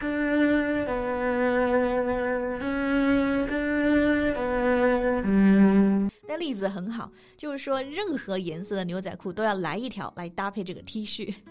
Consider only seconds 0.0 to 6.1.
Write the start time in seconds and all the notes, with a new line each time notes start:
0.01 D4
0.87 B3
2.60 C#4
3.49 D4
4.35 B3
5.22 G3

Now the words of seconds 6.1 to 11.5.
但例子很好，就是说任何颜色的牛仔裤都要来一条来搭配这个 T 恤。